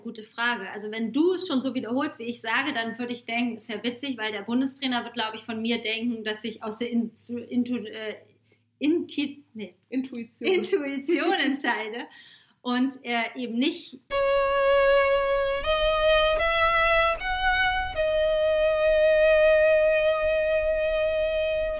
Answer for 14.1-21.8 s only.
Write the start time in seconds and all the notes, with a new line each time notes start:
14.10 C#5
15.63 D#5
16.39 E5
17.19 F#5
17.95 D#5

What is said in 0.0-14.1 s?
gute Frage. Also wenn du es schon so wiederholst, wie ich sage, dann würde ich denken, ist ja witzig, weil der Bundestrainer wird, glaube ich, von mir denken, dass ich aus der Intu, Intu, äh, Inti, nee, Intuition. Intuition entscheide und äh, eben nicht